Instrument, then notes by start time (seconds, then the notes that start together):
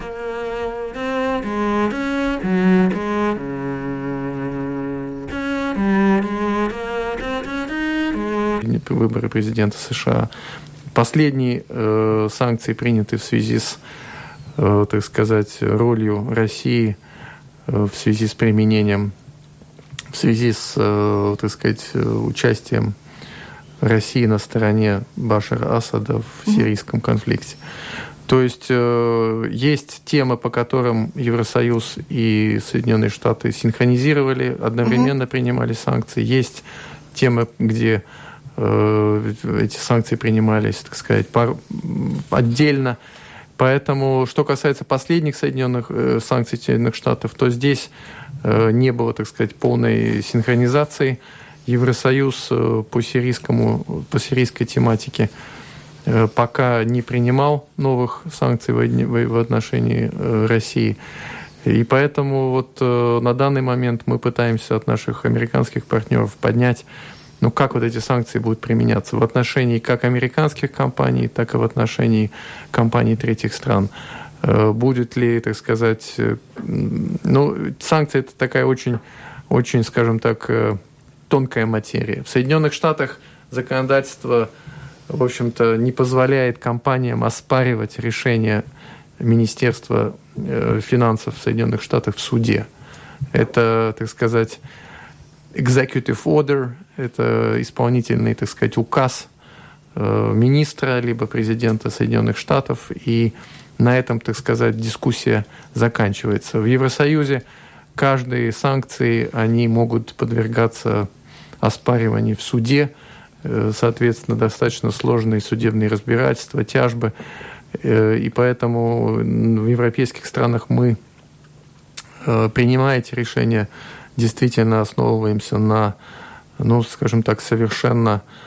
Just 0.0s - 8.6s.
cello
0.00 A#3
0.94 C4
1.43 G#3
1.91 C#4
2.43 F#3
2.93 G#3
3.36 C#3
5.31 C#4
5.75 G3
6.22 G#3
6.70 A#3
7.20 C4
7.44 C#4
7.68 D#4
8.14 G#3